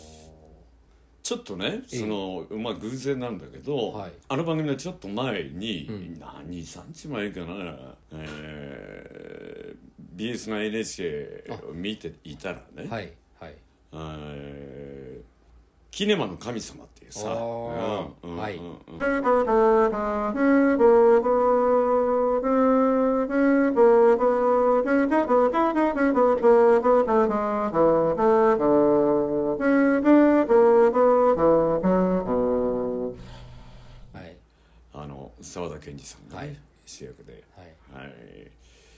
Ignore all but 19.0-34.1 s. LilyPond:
\new Staff \with { instrumentName = "bassoon" } { \time 4/4 \tempo 4 = 136 cis'8 b8 a4 gis4 cis'4 | ais4 b2~ b8. c'16~ | c'4.~ c'16 cis'4 ais4 b16~ | b4~ b16 cis'8 dis'8 b8 e'8 dis'8 cis'16~ |
cis'16 b8 ais4 b8 a8 gis4 e16~ | e8. a4 d2~ d16 | cis'4 d'4 ais4 b4 | e4 fis4 b,2 | }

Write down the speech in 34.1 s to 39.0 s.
はいあの沢田研二さんがね、はい。主役で、はい。はい。